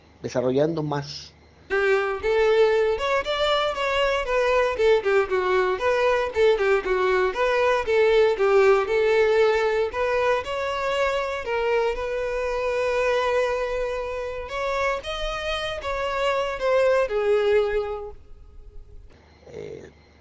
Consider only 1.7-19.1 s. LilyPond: \new Staff \with { instrumentName = "violin" } { \time 4/4 \tempo 4 = 117 g'4 a'4. cis''8 d''4 | cis''4 b'4 a'8 g'8 fis'4 | b'4 a'8 g'8 fis'4 b'4 | a'4 g'4 a'2 |
b'4 cis''2 ais'4 | b'1~ | b'4 cis''4 dis''4. cis''8~ | cis''4 c''4 gis'2 | }